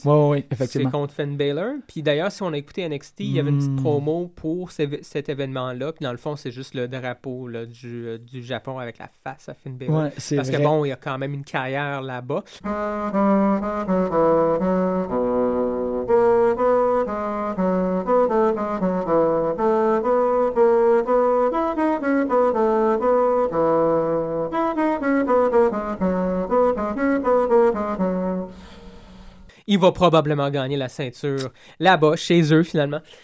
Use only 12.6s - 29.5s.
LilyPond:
\new Staff \with { instrumentName = "bassoon" } { \time 4/4 \tempo 4 = 121 gis4 g4 gis8 fis8 e4 | fis4 b,2 ais4 | b4 gis4 fis4 b8 a8 | gis8 fis8 e4 a4 b4 |
ais4 b4 e'8 dis'8 cis'8 b8 | a4 b4 e2 | e'8 dis'8 cis'8 b8 ais8 gis8 fis4 | b8 gis8 cis'8 b8 ais8 gis8 fis4 | }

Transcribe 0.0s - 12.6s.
ouais, ouais, ouais, C'est effectivement. contre Finn Balor. Puis d'ailleurs, si on a écouté NXT, il y avait une petite Hmm. promo pour ce- cet événement-là. Puis dans le fond, c'est juste le drapeau là, du, euh, du Japon avec la face à Finn Balor. Ouais, Parce vrai. que bon, il y a quand même une carrière là-bas.